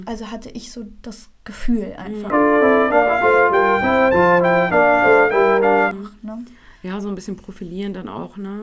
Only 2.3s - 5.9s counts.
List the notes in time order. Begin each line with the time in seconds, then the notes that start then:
2.30 D4 F4 A4 D5
2.60 C4 E4
2.89 A#3 D4 D5 F5
3.08 E4
3.21 A3 F4 C5
3.50 G3 A#4 G5
3.82 C4 E4 C5
4.11 F3 F4 A5
4.39 E4 G5
4.69 A#3 D4 D5 F5
5.01 A3 C5
5.29 G3 E4 A#4 G5
5.61 D4 F5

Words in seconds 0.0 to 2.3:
Also hatte ich so das Gefühl einfach.